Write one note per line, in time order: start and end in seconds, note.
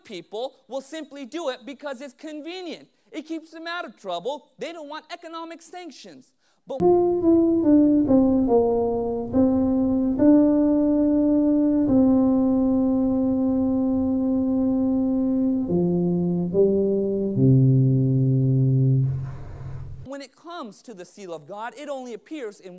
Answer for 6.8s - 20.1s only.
6.80 7.21 F4
7.21 7.63 E4
7.63 8.05 D4
8.07 8.47 C4
8.47 9.32 A#3
9.33 10.17 C4
10.18 11.87 D4
11.87 15.68 C4
15.68 16.53 F3
16.53 17.36 G3
17.36 19.05 C3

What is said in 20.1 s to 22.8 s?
when it comes to the seal of God, it only appears in